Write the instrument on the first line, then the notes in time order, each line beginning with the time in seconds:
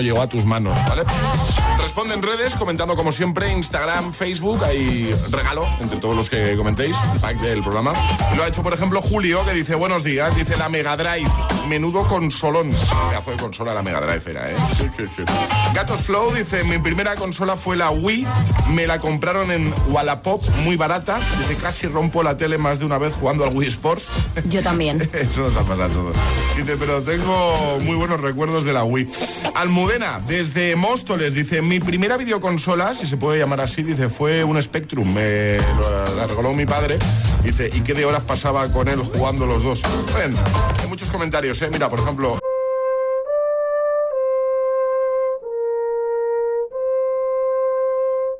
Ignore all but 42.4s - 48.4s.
horn
42.40 C5
43.25 D5
44.11 C5
45.42 A#4
46.71 C5